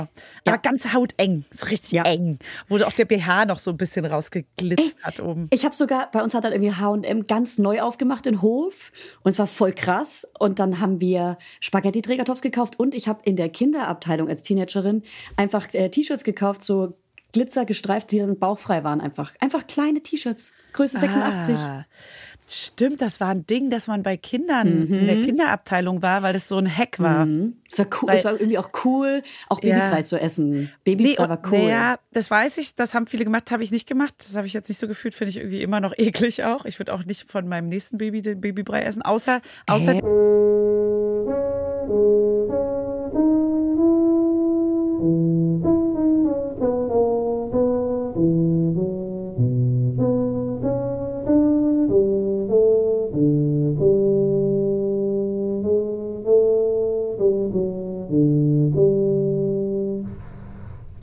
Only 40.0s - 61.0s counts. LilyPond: \new Staff \with { instrumentName = "tuba" } { \time 4/4 \tempo 4 = 96 gis2 cis'4 gis4 | cis'4 dis'4 e'2 | e4 e'8 dis'8 cis'8 b8 ais4 | b4 e4 fis4 b,4 |
b4 cis'4 d'4 g4 | a4 d4 g2~ | g4 gis4 a4. g8 | fis4 d4 g2 | }